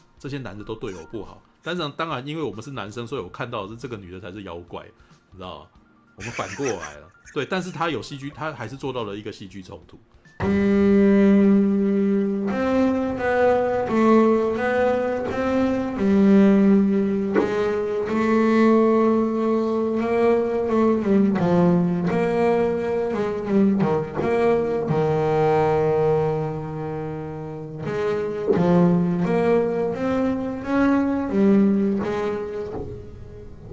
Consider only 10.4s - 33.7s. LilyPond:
\new Staff \with { instrumentName = "double bass" } { \time 4/4 \tempo 4 = 86 g2. c'4 | b4 a4 b4 c'4 | g2 gis4 a4~ | a4.~ a16 ais4 a8 g8 f16~ |
f8. ais4. gis8 g8 dis8 ais16~ | ais8. dis2.~ dis16~ | dis4 gis4 f4 ais4 | c'4 cis'4 g4 gis4 | }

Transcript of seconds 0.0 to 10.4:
这些男的都对我不好。但是当然，因为我们是男生，所以我看到的是这个女的才是妖怪，你知道吗？我们反过来了，对。但是她有戏剧，她还是做到了一个戏剧冲突，